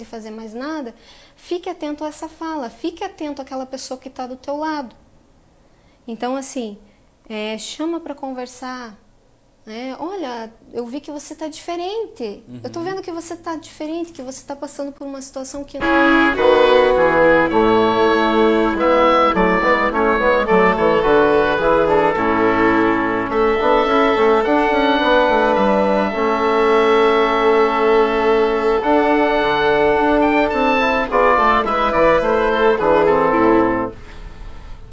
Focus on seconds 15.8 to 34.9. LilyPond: <<
  \new Staff \with { instrumentName = "oboe" } { \time 4/4 \tempo 4 = 106 gis'4 b'4 gis'4 cis''4~ | cis''4~ cis''16 e''4 d''4 cis''8.~ | cis''16 d''8 cis''8 b'4. a'4~ a'16~ | a'4~ a'16 e''2 fis''8.~ |
fis''4~ fis''16 e''2~ e''8.~ | e''2. fis''4~ | fis''4. g''8 a''4 d''4 | e''8 d''8 c''4 b'8 a'4. | }
  \new Staff \with { instrumentName = "violin" } { \time 4/4 e'4 fis'4. e'4.~ | e'1~ | e'16 a'2 gis'4 e'8.~ | e'4~ e'16 a'2~ a'8.~ |
a'16 b'2 a'4.~ a'16~ | a'1~ | a'2. gis'8 a'8 | b'4. a'8 gis'4 e'4 | }
  \new Staff \with { instrumentName = "trombone" } { \time 4/4 cis'4 b2 a4~ | a4~ a16 b4 a8 b8 cis'8 b16~ | b16 a4 fis'4 e'8 d'8 cis'8.~ | cis'4.~ cis'16 d'8 e'8 cis'8 d'8.~ |
d'2~ d'16 cis'4.~ cis'16~ | cis'2. d'4~ | d'2~ d'8 e'8 f'4 | e'2 d'8 c'4. | }
  \new Staff \with { instrumentName = "bassoon" } { \time 4/4 cis4 dis4 e4 a,4 | a4~ a16 gis4 fis8 gis8 a8 gis16~ | gis16 fis8 e8 d4 e4 a,8.~ | a,4~ a,16 a8 b8 cis'8 a8 d'8 cis'16~ |
cis'16 b8 a8 g4 a4.~ a16~ | a2. d'4 | d4 d'4 c'4 b8 a8 | gis8 e8 a4 e4 a,4 | }
>>